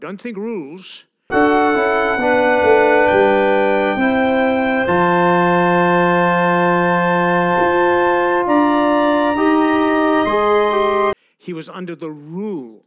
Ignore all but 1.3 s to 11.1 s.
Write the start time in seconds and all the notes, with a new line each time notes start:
1.30 D4 F#4 A4 F#5
1.74 C#4 E4
2.17 B3 D4 B4
2.62 A3
3.07 G3 G5
3.95 C4 E4 C5
4.87 F3 F4 A5
7.59 F4
8.46 D4 D5 A#5
9.34 D#4 G4 D#5
10.25 G#3 G#4 C6
10.71 G4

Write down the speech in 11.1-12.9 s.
he was under the rule